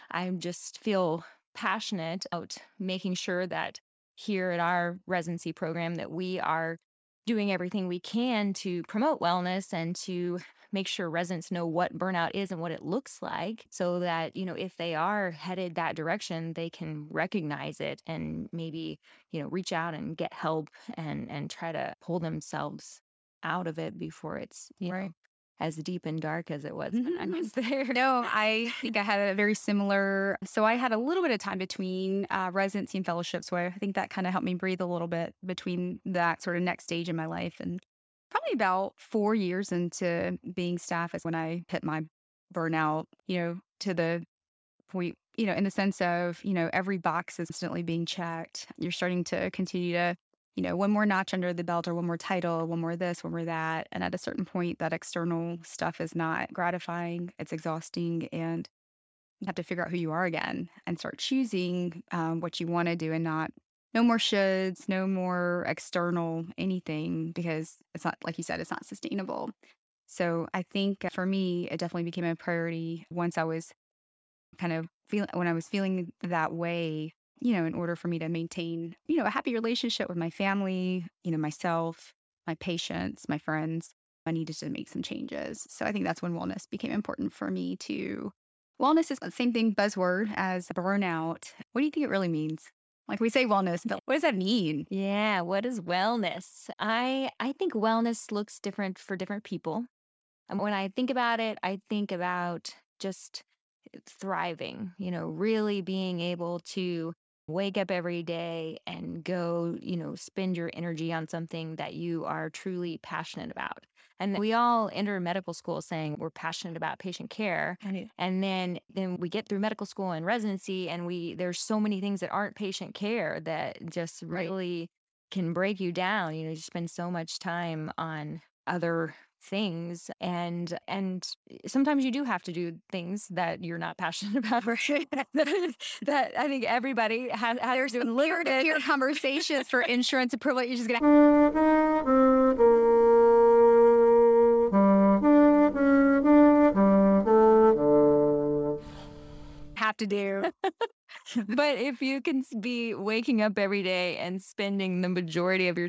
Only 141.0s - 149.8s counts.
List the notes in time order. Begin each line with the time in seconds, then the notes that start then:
141.00 D4
141.53 D#4
142.04 C4
142.57 A#3
144.71 G3
145.20 D4
145.73 C#4
146.22 D4
146.73 G3
147.24 A3
147.74 D3